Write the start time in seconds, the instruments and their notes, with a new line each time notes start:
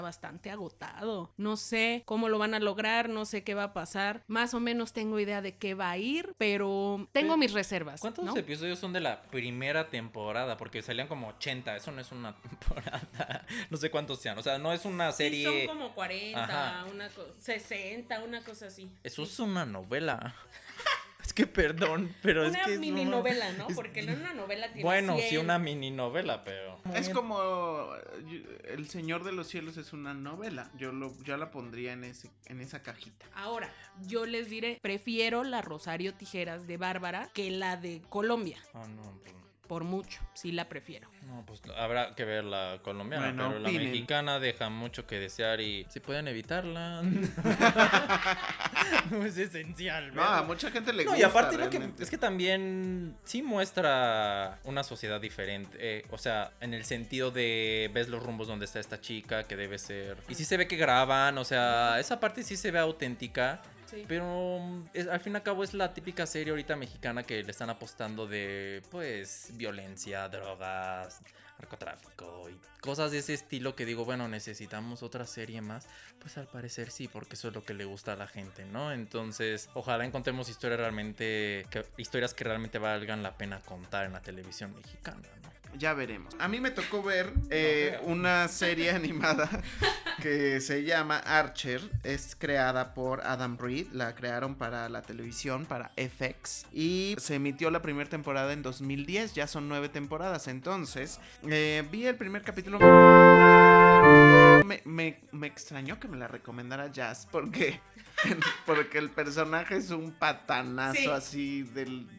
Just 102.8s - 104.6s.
102.80 tuba F3, trombone C4, horn A4, trumpet C5
103.38 trombone F4
104.02 tuba D3, trumpet D5
104.29 horn B4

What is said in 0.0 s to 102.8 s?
bastante agotado. No sé cómo lo van a lograr, no sé qué va a pasar. Más o menos tengo idea de qué va a ir, pero tengo Pero, mis reservas. ¿Cuántos ¿no? episodios son de la primera temporada? Porque salían como 80, eso no es una temporada. No sé cuántos sean, o sea, no es una Sí, serie... son como 40, Ajá. una co- 60, una cosa así. Eso es una novela. es que perdón, pero una es que es mini una- novela, ¿no? es- Porque no una novela tiene Bueno, sí, 100. una mini novela, pero... Es como eh, El Señor de los Cielos es una novela. Yo lo, yo la pondría en ese, en esa cajita. Ahora, yo les diré, prefiero la Rosario Tijeras de Bárbara que la de Colombia. Ah, no, pues, Por mucho, sí la prefiero. no, pues habrá que ver la colombiana, Bueno, pero la mexicana deja mucho que desear y si pueden evitarla. no es esencial, No, a verla. mucha gente le No, gusta. y aparte lo que es que también sí muestra una sociedad diferente, eh, o sea, en el sentido de ves los rumbos donde está esta chica que debe ser y sí se ve que graban, o sea, esa parte sí se ve auténtica. Sí. Pero mm, es- al fin y al cabo es la típica serie ahorita mexicana que le están apostando de pues violencia, drogas, narcotráfico y cosas de ese estilo que digo, bueno, necesitamos otra serie más. Pues al parecer sí, porque eso es lo que le gusta a la gente, ¿no? Entonces, ojalá encontremos historias realmente, que- historias que realmente valgan la pena contar en la televisión mexicana, ¿no? Ya veremos. A mí me tocó ver eh, una serie animada que se llama Archer. Es creada por Adam Reed. La crearon para la televisión, para FX. Y se emitió la primera temporada en 2010. Ya son nueve temporadas. Entonces, eh, vi el primer capítulo.